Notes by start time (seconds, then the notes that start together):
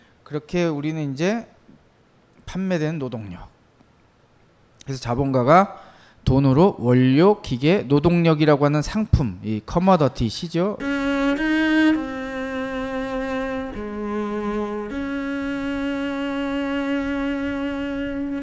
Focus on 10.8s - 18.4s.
10.80 C#4
11.37 D#4
11.94 C4
13.75 G#3
14.90 C#4